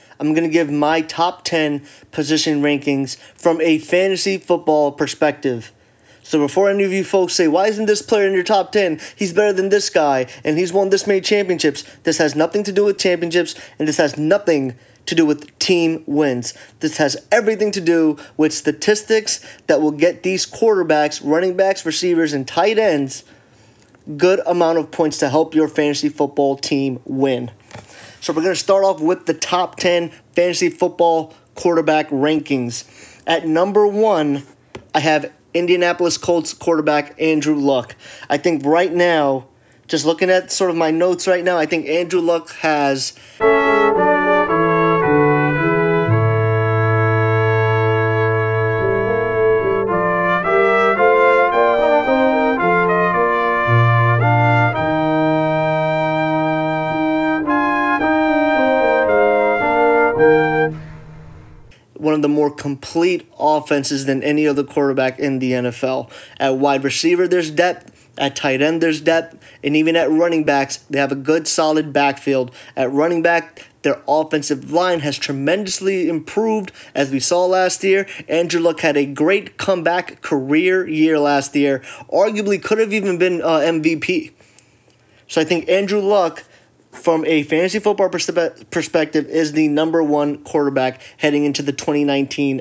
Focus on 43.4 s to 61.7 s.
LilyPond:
<<
  \new Staff \with { instrumentName = "trumpet" } { \time 4/4 \tempo 4 = 111 e''4 d''4 cis''4 b'4~ | b'4 cis''2.~ | cis''1 | d''4 e''4 f''4 g''4~ |
g''4 f''8 dis''8 d''2 | f''4 g''2.~ | g''2 gis''4 g''4~ | g''4 f''2 g''4 | }
  \new Staff \with { instrumentName = "horn" } { \time 4/4 a'4. gis'8 a'2 | gis'4 a'2.~ | a'1~ | a'4 ais'4 c''4 d''4 |
c''8 ais'8 a'4 ais'2~ | ais'1~ | ais'1 | c''2 ais'2 | }
  \new Staff \with { instrumentName = "trombone" } { \time 4/4 cis'4 d'4 e'4 fis'4 | e'1~ | e'1 | f'4 g'4 f'4. dis'16 d'16 |
dis'4 f'2. | d'4 dis'2.~ | dis'2 f'4 dis'4~ | dis'2 d'4 ais4 | }
  \new Staff \with { instrumentName = "tuba" } { \time 4/4 a8 gis8 fis4 e4 d4 | e4 a,2.~ | a,2 g8 ais8 a8 g8 | f4 g4 a4 ais4 |
c'4 f4 ais4 ais,4~ | ais,4 dis2.~ | dis4 dis'4 d'4 dis'8 d'8 | c'8 ais8 gis4 ais4 dis4 | }
>>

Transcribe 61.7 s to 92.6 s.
one of the more complete offenses than any other quarterback in the NFL. At wide receiver, there's depth. At tight end, there's depth. And even at running backs, they have a good, solid backfield. At running back, their offensive line has tremendously improved, as we saw last year. Andrew Luck had a great comeback career year last year. Arguably could have even been uh, MVP. So I think Andrew Luck from a fantasy football perspe- perspective, is the number one quarterback heading into the 2019